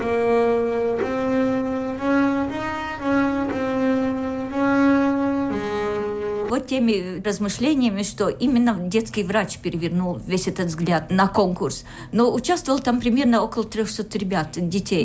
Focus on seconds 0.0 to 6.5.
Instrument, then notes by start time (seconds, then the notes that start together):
double bass
0.00 A#3
1.02 C4
1.98 C#4
2.50 D#4
3.00 C#4
3.50 C4
4.50 C#4
5.50 G#3